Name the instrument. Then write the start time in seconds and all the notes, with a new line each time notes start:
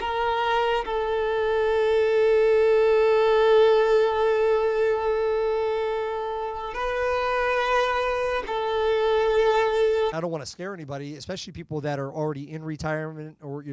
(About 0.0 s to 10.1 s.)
violin
0.00 A#4
0.85 A4
6.73 B4
8.47 A4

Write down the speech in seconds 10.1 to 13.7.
I don't want to scare anybody, especially people that are already in retirement or, you